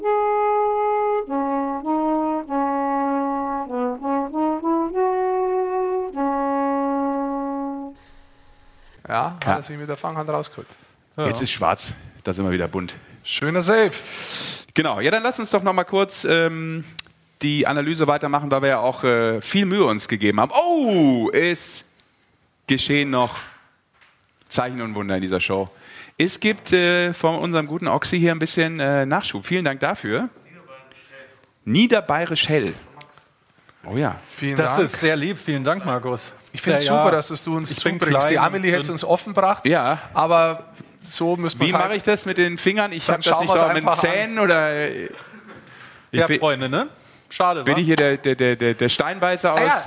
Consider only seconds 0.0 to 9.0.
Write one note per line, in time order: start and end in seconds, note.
0.00 1.22 G#4
1.24 1.81 C#4
1.81 2.43 D#4
2.44 3.66 C#4
3.66 3.97 B3
3.98 4.29 C#4
4.30 4.60 D#4
4.60 4.90 E4
4.90 6.10 F#4
6.10 7.93 C#4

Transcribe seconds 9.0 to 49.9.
Ja, hat er sich mit der Fanghand rausgeholt. Jetzt ist schwarz, da sind wir wieder bunt. Schöner Save. Genau, ja, dann lass uns doch noch mal kurz ähm, die Analyse weitermachen, weil wir ja auch äh, viel Mühe uns gegeben haben. Oh, es geschehen noch Zeichen und Wunder in dieser Show. Es gibt äh, von unserem guten Oxy hier ein bisschen äh, Nachschub. Vielen Dank dafür. Niederbayerisch Hell. Oh ja. Vielen das Dank. ist sehr lieb. Vielen Dank, Markus. Ich finde es super, dass du uns zubringst. Die Amelie hätte es uns offen gebracht. Ja. Aber so müssen wir Wie halt mache ich das mit den Fingern? Ich habe das nicht auch mit Zähnen an. oder. ja, Freunde, ne? Schade, Bin ich hier der, der, der, der Steinbeißer aus ah, ja.